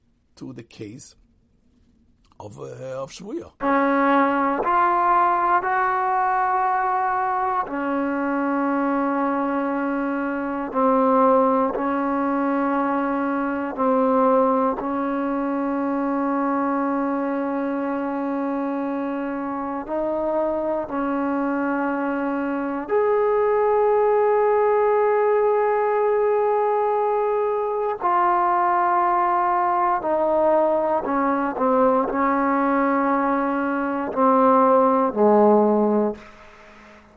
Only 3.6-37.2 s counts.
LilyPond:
\new Staff \with { instrumentName = "trombone" } { \time 4/4 \tempo 4 = 59 cis'4 f'4 fis'2 | cis'2. c'4 | cis'2 c'4 cis'4~ | cis'1 |
dis'4 cis'2 gis'4~ | gis'1 | f'2 dis'4 cis'8 c'8 | cis'2 c'4 gis4 | }